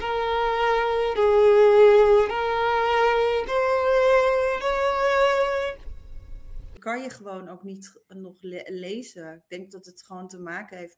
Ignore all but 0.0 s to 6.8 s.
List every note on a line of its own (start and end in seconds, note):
0.00 1.15 A#4
1.15 2.29 G#4
2.29 3.44 A#4
3.47 4.60 C5
4.60 5.76 C#5